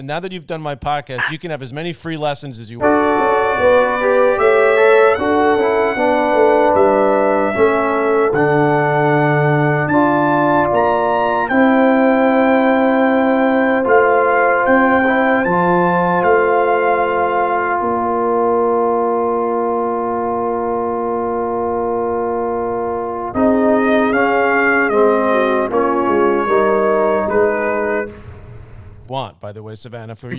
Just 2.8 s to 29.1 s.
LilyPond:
<<
  \new Staff \with { instrumentName = "trumpet" } { \time 4/4 \tempo 4 = 76 d''2 e''4 fis''4~ | fis''4 e''2 fis''4~ | fis''4 a''4 ais''4 g''4~ | g''2 f''4 g''4 |
a''4 f''2 d''4~ | d''1~ | d''2 dis''4 f''4 | dis''4 cis''2 b'4 | }
  \new Staff \with { instrumentName = "horn" } { \time 4/4 a'4 b'4 cis''4 a'4 | b'2 a'2~ | a'4 d''2 c''4~ | c''1~ |
c''2. ais'4~ | ais'1~ | ais'2 gis'2~ | gis'8 fis'8 f'4 ais'4 gis'4 | }
  \new Staff \with { instrumentName = "trombone" } { \time 4/4 fis'4. g'4 a'8 fis'8 e'8 | d'2 cis'4 d'4~ | d'4 f'2 e'4~ | e'2 f'4. e'8 |
f'1~ | f'1~ | f'2 dis'4 cis'4 | c'4 cis'4 dis'2 | }
  \new Staff \with { instrumentName = "tuba" } { \time 4/4 d'8 cis'8 b4 a4 d'8 cis'8 | b8 a8 g4 a4 d4~ | d4 d'4 ais4 c'4~ | c'2 a4 c'4 |
f4 a2 ais4~ | ais1~ | ais2 c'4 cis'4 | gis4 ais8 gis8 g4 gis4 | }
>>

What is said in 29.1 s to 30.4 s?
want. By the way, Savannah, for you.